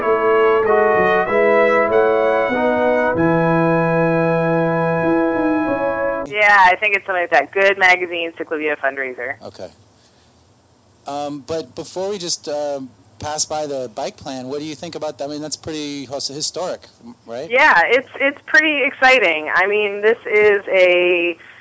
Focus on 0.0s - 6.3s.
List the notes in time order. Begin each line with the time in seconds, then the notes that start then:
0.00 A3 E4 A4 C#5
0.63 G#3 F#4 D#5
0.96 F#3
1.26 G#3 E4 B4 E5
1.87 A3 C#5 F#5
2.48 B3 D#4
2.55 B4
3.14 E3 E4 G#5
5.02 E4
5.34 D#4
5.64 C#4 C#5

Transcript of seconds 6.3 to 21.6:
yeah, I think it's something like that. Good Magazine, CicLAvia fundraiser. Okay. Um, but before we just um pass by the bike plan, what do you think about that? I mean, that's pretty historic, right? Yeah, it's it's pretty exciting. I mean, this is a